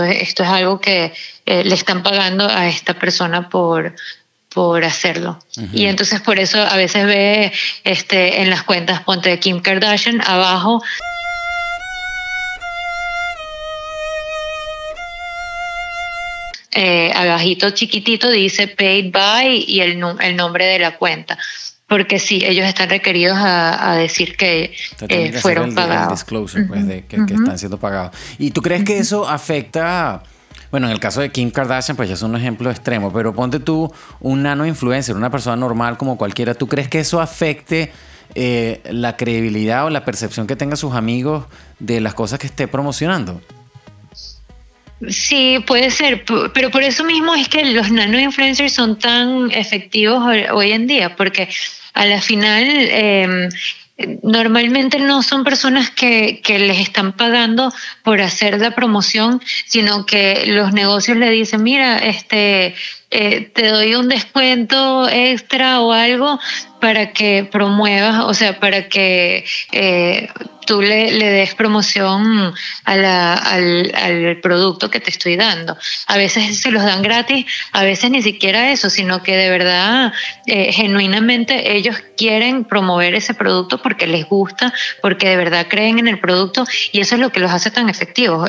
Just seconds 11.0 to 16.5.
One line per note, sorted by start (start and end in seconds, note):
11.00 11.79 F5
11.79 12.58 F#5
12.60 13.35 F5
13.35 14.93 D#5
14.95 16.53 F5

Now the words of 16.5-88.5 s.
eh, abajito chiquitito, dice paid by y el, el nombre de la cuenta porque sí, ellos están requeridos a, decir que eh, fueron pagados. disclosure, pues, de que, están siendo pagados. ¿Y tú crees que eso afecta... Bueno, en el caso de Kim Kardashian, pues ya es un ejemplo extremo, pero ponte tú un nano influencer, una persona normal como cualquiera, ¿tú crees que eso afecte eh, la credibilidad o la percepción que tengan sus amigos de las cosas que esté promocionando? Sí, puede ser, pero por eso mismo es que los nano influencers son tan efectivos hoy en día, porque a la final em, normalmente no son personas que, que, les están pagando por hacer la promoción, sino que los negocios le dicen, mira, este, eh, te doy un descuento extra o algo para que promuevas, o sea, para que eh, tú le, des promoción al, al, producto que te estoy dando. A veces se los dan gratis, a veces ni siquiera eso, sino que de verdad, eh, genuinamente ellos quieren promover ese producto porque les gusta, porque de verdad creen en el producto y eso es lo que los hace tan efectivos.